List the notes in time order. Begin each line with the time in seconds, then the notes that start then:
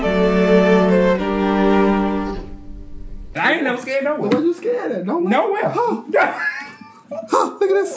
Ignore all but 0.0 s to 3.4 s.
0.00 F#3 A3 A4 D5
0.89 C5
1.18 G3 D4 G4 A#4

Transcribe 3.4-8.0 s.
I ain't never scared Where nowhere. you scared at? Nowhere. Nowhere. Huh, look at this.